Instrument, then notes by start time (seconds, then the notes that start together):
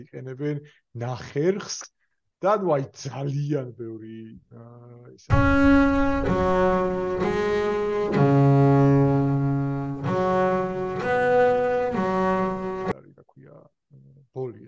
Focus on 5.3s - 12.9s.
double bass
5.30 C#4
6.27 F#3
7.23 G#3
8.15 C#3
10.06 F#3
11.01 B3
11.95 F#3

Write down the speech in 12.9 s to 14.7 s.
არის რა ქვია ბოლი